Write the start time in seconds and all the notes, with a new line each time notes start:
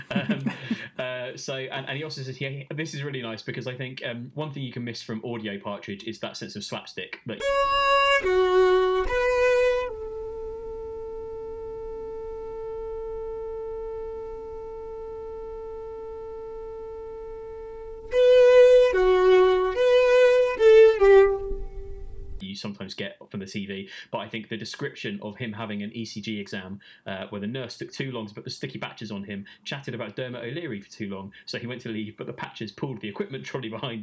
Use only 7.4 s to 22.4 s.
7.40 C#5
8.23 F#4
9.08 B4
9.88 A4
18.12 B4
18.93 F#4
19.74 B4
20.57 A4
20.98 G4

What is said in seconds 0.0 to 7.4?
Um, uh, so, and, and he also says, yeah, this is really nice because I think um, one thing you can miss from Audio Partridge is that sense of slapstick that